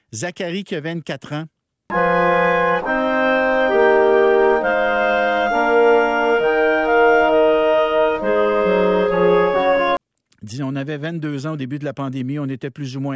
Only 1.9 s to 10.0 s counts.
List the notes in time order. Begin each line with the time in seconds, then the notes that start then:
1.90 F3 F4 B4 G#5
2.84 C4 D#4 C5 G5
3.69 A#3 G4
4.59 G#3 C5 F5
5.50 A#3 D4 A#4
6.39 D#3 D#4 G5
6.86 F5
7.30 D#5
8.20 G#3 G#4 C5
8.64 F#3
9.09 F3 G#4 C#5
9.51 C#3 F#4 C#5
9.77 F4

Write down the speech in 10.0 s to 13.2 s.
dit on avait 22 ans au début de la pandémie, on était plus ou moins